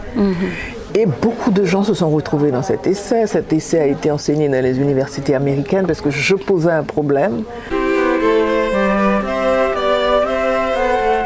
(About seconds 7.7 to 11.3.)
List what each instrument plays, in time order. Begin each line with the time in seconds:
7.70 cello C4, viola E4, violin G4, flute C5
7.95 cello B3
8.20 cello A3, violin A4
8.47 violin C5
8.71 cello G3, viola G4, flute D5
8.96 violin B4
9.21 cello C4, violin C5, flute E5
9.73 cello B3, flute D5, violin D5
10.22 cello C4, violin C5, flute E5
10.73 cello B3, viola A4, flute F#5
10.99 cello A3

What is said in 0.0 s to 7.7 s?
Mhm. Et beaucoup de gens se sont retrouvés dans cet essai. Cet essai a été enseigné dans les universités américaines parce que je posais un problème